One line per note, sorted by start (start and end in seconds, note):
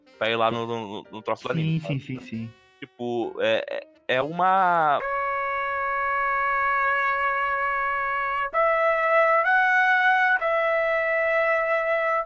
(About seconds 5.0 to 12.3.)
5.00 8.52 C#5
8.53 9.44 E5
9.44 10.38 F#5
10.40 12.25 E5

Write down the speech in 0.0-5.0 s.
Pra ir lá no, no, no troço da Sim, anime. sim, sim, sim. Tipo, é, é- é uma.